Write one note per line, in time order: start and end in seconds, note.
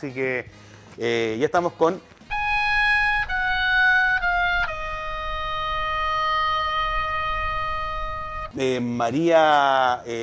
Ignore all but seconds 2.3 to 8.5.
2.30 3.25 G#5
3.28 4.20 F#5
4.20 4.67 F5
4.67 8.48 D#5